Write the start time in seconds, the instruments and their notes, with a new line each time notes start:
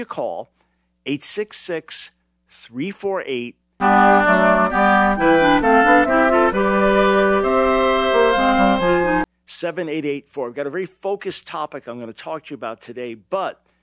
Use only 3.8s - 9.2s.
3.80 bassoon G3, clarinet B3, oboe D4, flute G4
4.23 bassoon F#3, clarinet A3, flute D5
4.69 bassoon G3, clarinet B3, oboe G4
5.14 bassoon E3, clarinet E4, oboe B4, flute G5
5.39 clarinet D4
5.60 bassoon A3, clarinet C4, oboe A4, flute F5
5.83 bassoon B3, clarinet D4
6.04 bassoon C4, clarinet E4, oboe G4, flute E5
6.29 clarinet F4, oboe A4
6.51 bassoon G3, clarinet G4, oboe B4, flute D5
7.42 bassoon C4, oboe C5, flute E5
8.12 bassoon A#3
8.31 bassoon G#3, clarinet C4, flute F5
8.57 bassoon G3
8.79 bassoon F3, clarinet F4, flute G#5
9.03 clarinet D#4